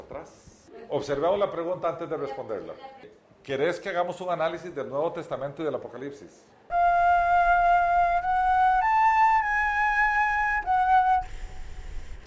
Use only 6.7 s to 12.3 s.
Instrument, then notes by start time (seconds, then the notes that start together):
flute
6.70 F5
8.21 F#5
8.81 A5
9.42 G#5
10.63 F#5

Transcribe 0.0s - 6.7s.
atrás? Observemos la pregunta antes de responderla. ¿Querés que hagamos un análisis del Nuevo Testamento y del Apocalipsis?